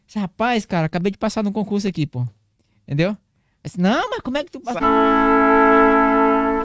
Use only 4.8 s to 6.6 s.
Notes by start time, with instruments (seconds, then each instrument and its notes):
4.80 bassoon A3, clarinet C#4, oboe E4, flute A4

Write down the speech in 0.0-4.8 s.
Rapaz, cara, acabei de passar no concurso aqui, pô. Entendeu? Você, não, mas como é que tu passou?